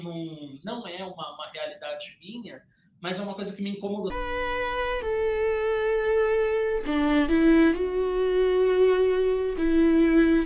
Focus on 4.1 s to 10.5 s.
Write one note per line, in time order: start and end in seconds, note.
4.10 5.01 B4
5.01 6.83 A4
6.86 7.28 D4
7.28 7.74 E4
7.74 9.55 F#4
9.57 10.46 E4